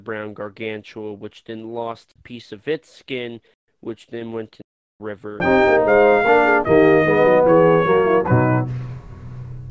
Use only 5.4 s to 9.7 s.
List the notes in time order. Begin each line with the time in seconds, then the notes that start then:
5.40 C4 D#4 G4 G5
5.67 A#3
5.84 G#3 C5 F5
6.22 A#3 D4 A#4
6.44 G#4
6.64 D#3 A#3 G4 D#5
7.04 G#3 B3 D#4
7.24 F#3
7.44 E3 G#4 C#5
7.84 F#3 A#3 F#4
8.05 E4
8.25 B2 F#3 D#4 B4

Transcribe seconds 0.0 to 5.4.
brown gargantua, which then lost a piece of its skin, which then went to the river